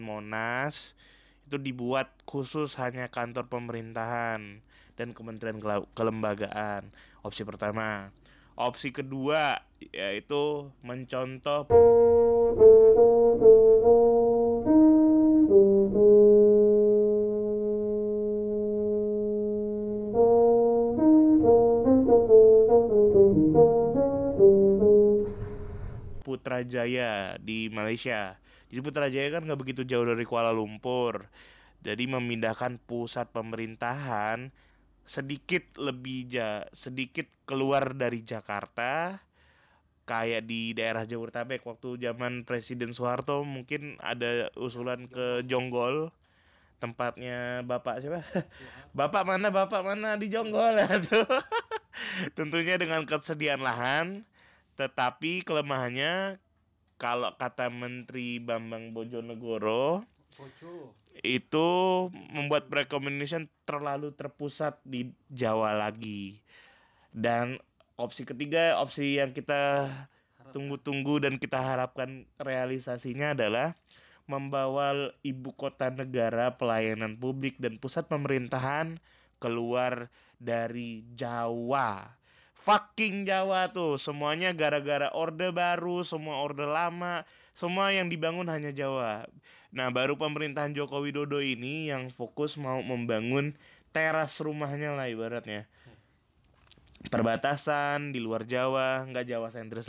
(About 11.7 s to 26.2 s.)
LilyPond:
\new Staff \with { instrumentName = "tuba" } { \time 4/4 \tempo 4 = 142 ais2 a4 ais4 | a4 ais2 dis'4~ | dis'4 g4 gis2~ | gis1~ |
gis1 | ais2 dis'4 ais4 | c'8 ais8 a4 ais8 gis8 g8 dis8 | ais4 cis'4 g4 gis4 | }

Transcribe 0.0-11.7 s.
Monas itu dibuat khusus hanya kantor pemerintahan dan kementerian kelembagaan. Opsi pertama. Opsi kedua yaitu mencontoh